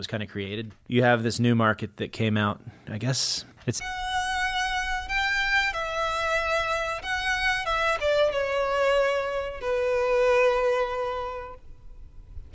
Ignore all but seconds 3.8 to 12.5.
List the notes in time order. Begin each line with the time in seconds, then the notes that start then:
3.80 F#5
5.08 G5
5.73 E5
7.02 F#5
7.65 E5
8.00 D5
8.31 C#5
9.61 B4